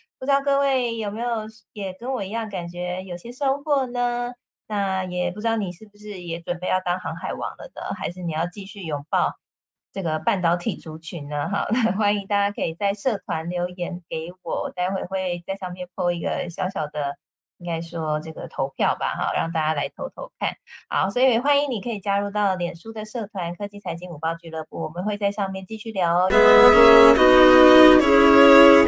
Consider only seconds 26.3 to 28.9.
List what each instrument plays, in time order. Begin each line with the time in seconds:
26.30 bassoon G#3, cello B3, clarinet G#4, violin E5
26.72 bassoon A#3, cello C#4
27.15 bassoon B3, cello D#4, clarinet F#4, violin D#5
27.99 bassoon C#4, cello E4, clarinet G#4, violin C#5